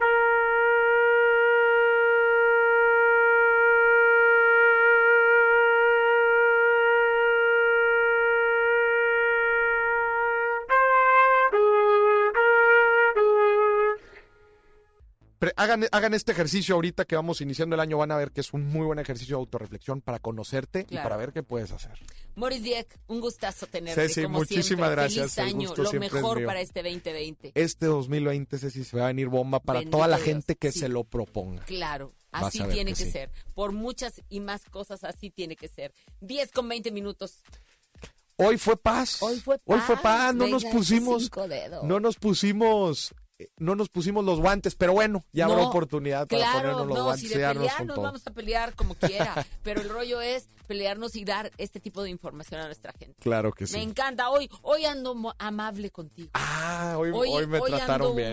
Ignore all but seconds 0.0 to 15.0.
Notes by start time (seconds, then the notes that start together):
0.00 A#4
10.69 C5
11.52 G#4
12.35 A#4
13.15 G#4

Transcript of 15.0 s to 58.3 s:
Pero hagan, hagan este ejercicio ahorita que vamos iniciando el año, van a ver que es un muy buen ejercicio de autorreflexión para conocerte y para ver qué puedes hacer. Moris Dieck, un gustazo tenerte. Ceci, como muchísimas siempre. gracias, Feliz el año, lo es mejor para este 2020. Este 2020, Ceci, se va a venir bomba para Bendito toda la Dios, gente que sí. se lo proponga. Claro, así tiene que que, sí. ser. Por muchas y más cosas, así tiene que ser. 10 con 20 minutos. Hoy fue paz. Hoy fue Hoy fue paz, no Venga, nos pusimos, no nos pusimos, no nos pusimos los guantes, pero bueno, ya habrá No, oportunidad para claro, ponernos los no, guantes si de pelear nos vamos a pelear como quiera, pero el rollo es pelearnos y dar este tipo de información a nuestra gente. Claro que sí. Me encanta, hoy hoy ando amable contigo. Ah, hoy, hoy me trataron ando bien.